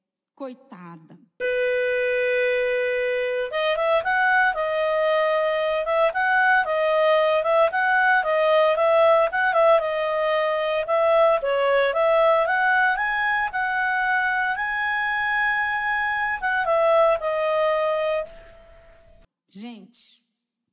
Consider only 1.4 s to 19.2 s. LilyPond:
\new Staff \with { instrumentName = "clarinet" } { \time 4/4 \tempo 4 = 114 b'1 | dis''8 e''8 fis''4 dis''2~ | dis''8 e''8 fis''4 dis''4. e''8 | fis''4 dis''4 e''4 fis''8 e''8 |
dis''2 e''4 cis''4 | e''4 fis''4 gis''4 fis''4~ | fis''4 gis''2.~ | gis''8 fis''8 e''4 dis''2 | }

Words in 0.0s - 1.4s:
Coitada.